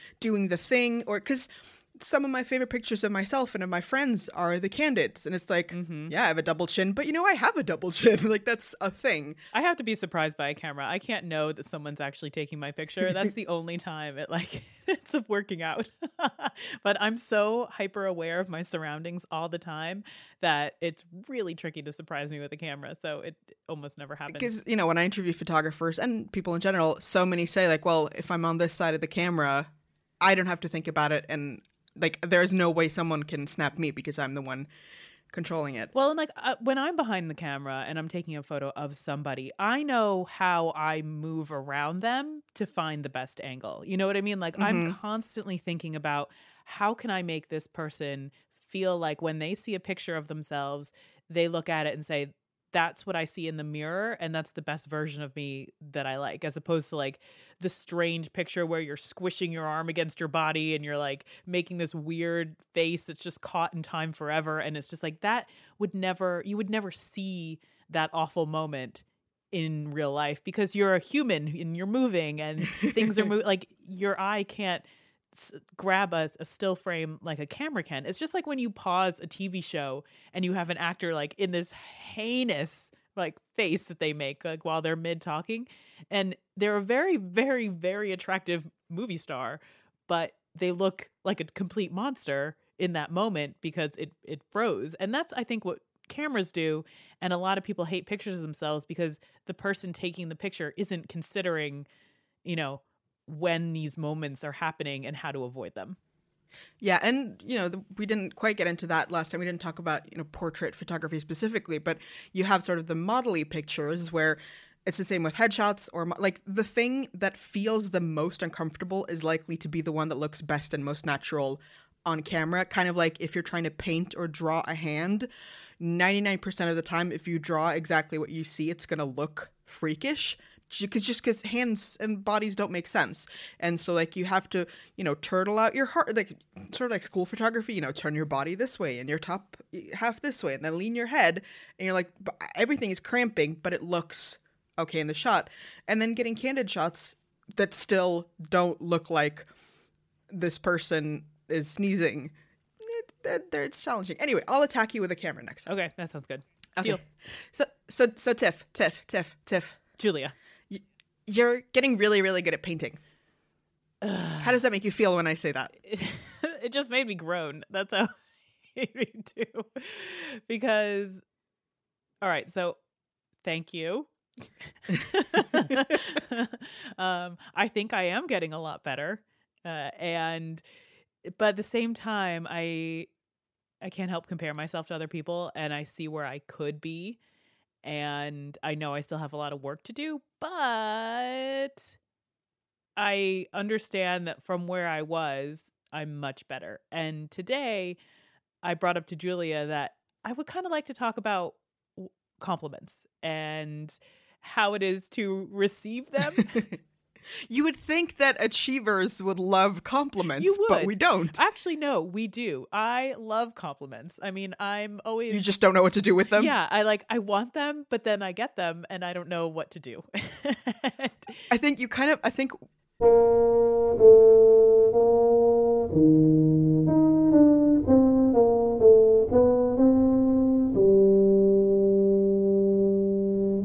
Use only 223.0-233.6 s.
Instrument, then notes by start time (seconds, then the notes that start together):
tuba
223.00 A#3
223.97 A3
224.92 A#3
225.92 D#3
226.86 D#4
227.31 D4
227.87 C4
228.33 A#3
228.79 A3
229.31 B3
229.77 C4
230.74 G3